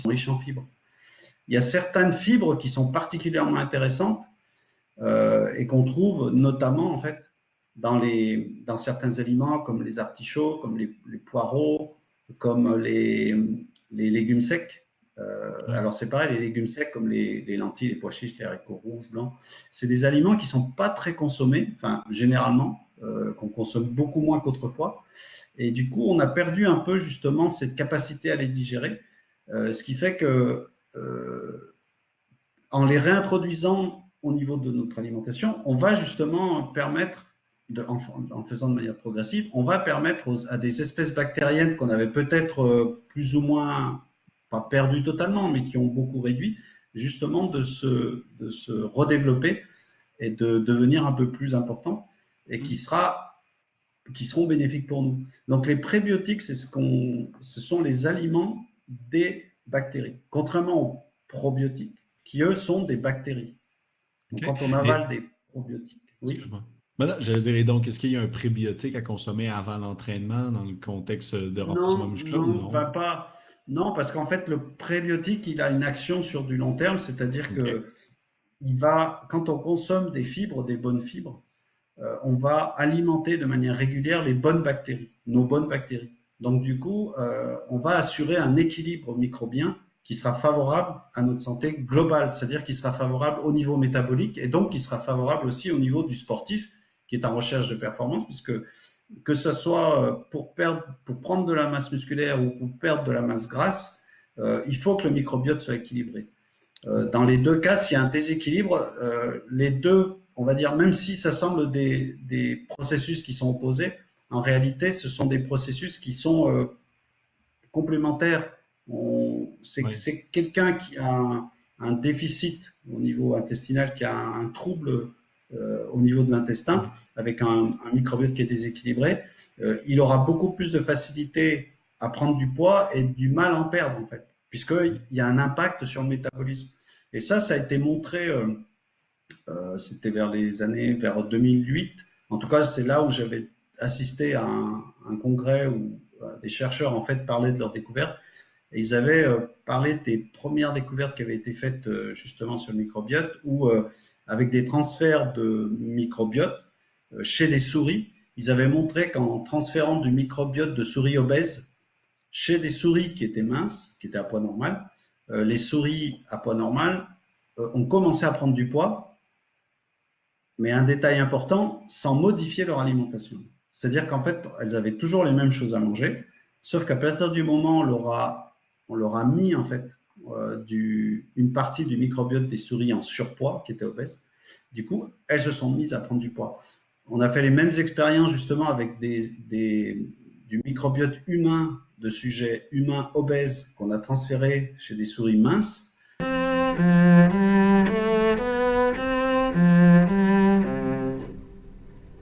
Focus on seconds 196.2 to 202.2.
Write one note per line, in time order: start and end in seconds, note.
196.20 196.76 C4
196.77 197.30 F3
197.30 197.86 G3
197.88 198.38 A3
198.38 198.93 B3
198.97 199.52 C4
199.54 200.07 F3
200.07 200.63 G3
200.63 201.19 C3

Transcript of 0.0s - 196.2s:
sont riches en fibres. Il y a certaines fibres qui sont particulièrement intéressantes euh, et qu'on trouve notamment en fait dans, les, dans certains aliments comme les artichauts, comme les, poireaux, comme les, les légumes secs. Euh, alors c'est pareil, les légumes secs comme les, les, lentilles, les pois chiches, les haricots rouges, blancs, c'est des aliments qui sont pas très consommés, enfin généralement, euh, qu'on consomme beaucoup moins qu'autrefois. Et du coup, on a perdu un peu justement cette capacité à les digérer, euh, ce qui fait que euh, en les réintroduisant au niveau de notre alimentation, on va justement permettre, de, en, en, faisant de manière progressive, on va permettre à des espèces bactériennes qu'on avait peut-être euh, plus ou moins, pas perdues totalement, mais qui ont beaucoup réduit, justement de se, de se redévelopper et de devenir un peu plus important et qui sera qui seront bénéfiques pour nous. Donc les prébiotiques, c'est ce, qu'on, ce sont les aliments des bactéries, contrairement aux probiotiques, qui eux sont des bactéries. Donc, Quand on avale des probiotiques. Oui. j'allais dire, donc, est-ce qu'il y a un prébiotique à consommer avant l'entraînement dans le contexte de renforcement musculaire non, non, pas. Non, parce qu'en fait, le prébiotique, il a une action sur du long terme, c'est-à-dire que il va, quand on consomme des fibres, des bonnes fibres, euh, on va alimenter de manière régulière les bonnes bactéries, nos bonnes bactéries. Donc du coup, euh, on va assurer un équilibre microbien qui sera favorable à notre santé globale, c'est-à-dire qui sera favorable au niveau métabolique et donc qui sera favorable aussi au niveau du sportif qui est en recherche de performance, puisque que ce soit pour, perdre, pour prendre de la masse musculaire ou pour perdre de la masse grasse, euh, il faut que le microbiote soit équilibré. Euh, dans les deux cas, s'il y a un déséquilibre, euh, les deux, on va dire, même si ça semble des, des processus qui sont opposés, en réalité, ce sont des processus qui sont euh, complémentaires. C'est quelqu'un qui a un, un, déficit au niveau intestinal, qui a un, trouble euh, au niveau de l'intestin, avec un, un, microbiote qui est déséquilibré. Euh, il aura beaucoup plus de facilité à prendre du poids et du mal à en perdre, en fait, puisqu'il y a un impact sur le métabolisme. Et ça, ça a été montré, c'était vers les années, vers 2008. En tout cas, c'est là où j'avais assisté à un, congrès où euh, des chercheurs, en fait, parlaient de leurs découvertes. Et ils avaient euh, parlé des premières découvertes qui avaient été faites euh, justement sur le microbiote, où avec des transferts de microbiote chez les souris, ils avaient montré qu'en transférant du microbiote de souris obèses chez des souris qui étaient minces, qui étaient à poids normal, euh, les souris à poids normal euh, ont commencé à prendre du poids, mais un détail important, sans modifier leur alimentation. C'est-à-dire qu'en fait, elles avaient toujours les mêmes choses à manger, sauf qu'à partir du moment où on leur a, on leur a mis en fait euh, du, une partie du microbiote des souris en surpoids, qui étaient obèses, du coup, elles se sont mises à prendre du poids. On a fait les mêmes expériences justement avec des, des, du microbiote humain de sujets humains obèses qu'on a transférés chez des souris minces.